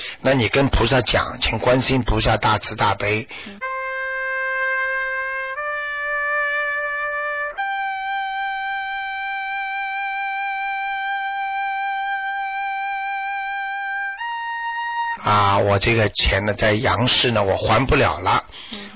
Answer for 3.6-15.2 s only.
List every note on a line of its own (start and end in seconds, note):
3.61 5.55 C5
5.55 7.52 D5
7.56 14.17 G5
14.17 15.16 A#5